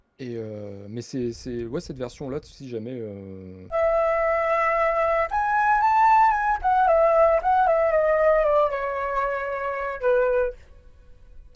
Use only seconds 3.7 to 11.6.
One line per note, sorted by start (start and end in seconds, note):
3.70 5.28 E5
5.30 5.81 G#5
5.81 6.31 A5
6.31 6.57 G#5
6.62 6.87 F#5
6.87 7.40 E5
7.42 7.67 F#5
7.67 7.91 E5
7.91 8.44 D#5
8.44 8.70 D5
8.70 10.01 C#5
10.01 10.53 B4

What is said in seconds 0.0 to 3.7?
Et, mais c'est, ouais, cette version-là, si jamais